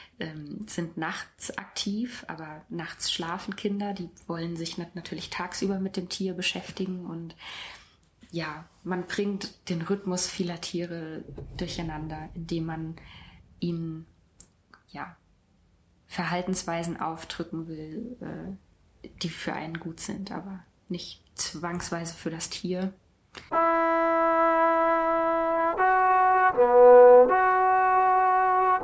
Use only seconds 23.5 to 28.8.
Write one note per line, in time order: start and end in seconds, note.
23.52 25.77 E4
25.77 26.53 F#4
26.53 27.28 B3
27.28 28.80 F#4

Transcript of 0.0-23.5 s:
ähm, sind nachts aktiv, aber nachts schlafen Kinder, die wollen sich natürlich tagsüber mit dem Tier beschäftigen und ja, man bringt den Rhythmus vieler Tiere durcheinander, indem man ihnen ja Verhaltensweisen aufdrücken will, äh, die für einen gut sind, aber nicht zwangsweise für das Tier.